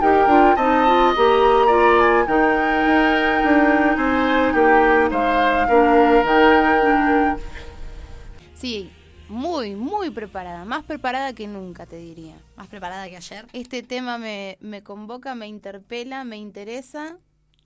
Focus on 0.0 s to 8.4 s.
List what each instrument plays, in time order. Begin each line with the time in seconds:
0.00 bassoon D#4, clarinet G4, oboe A#4, flute G5
0.26 bassoon D4, clarinet F4
0.55 bassoon C4, clarinet D#4, oboe D#5, flute A5
0.86 clarinet F4
1.16 bassoon A#3, clarinet G4, flute A#5
1.66 clarinet F4, oboe D5
1.99 flute G#5
2.26 bassoon D#3, clarinet D#4, oboe A#4, flute G5
2.86 bassoon D#4
3.43 bassoon D4
3.96 bassoon C4, oboe C5, flute G#5
4.52 bassoon A#3, oboe G4, flute G5
5.10 bassoon G#3, oboe C5, flute F5
5.68 bassoon A#3, clarinet D4, oboe A#4
6.23 bassoon D#3, clarinet D#4, flute G5
6.80 clarinet D4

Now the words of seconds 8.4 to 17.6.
Sí, muy, muy preparada. Más preparada que nunca, te diría. Más preparada que ayer. Este tema me, me convoca, me interpela, me interesa.